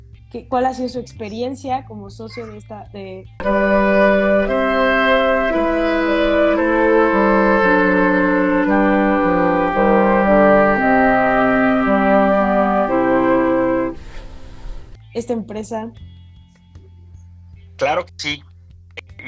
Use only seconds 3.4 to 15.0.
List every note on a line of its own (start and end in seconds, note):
3.40 4.47 G3
3.40 5.49 G4
3.40 4.48 B4
3.40 4.45 D5
4.45 5.52 C4
4.45 5.53 C5
4.45 6.03 E5
5.49 6.58 G#3
5.49 7.60 E4
5.49 6.56 B4
6.06 6.56 D5
6.56 7.10 A3
6.56 8.67 A4
6.56 8.64 C5
7.11 7.61 G3
7.61 8.65 F#3
7.61 9.73 D4
8.64 9.18 G3
8.64 13.95 G4
8.64 9.69 B4
9.23 9.73 F3
9.73 10.25 D#3
9.73 10.77 G3
9.73 10.23 C5
10.23 10.78 D3
10.23 10.76 D5
10.77 11.85 C3
10.77 12.35 C4
10.77 11.84 D#5
11.85 12.86 G3
11.85 12.88 D5
12.37 12.88 B3
12.86 13.92 C3
12.86 13.93 E4
12.86 13.93 C5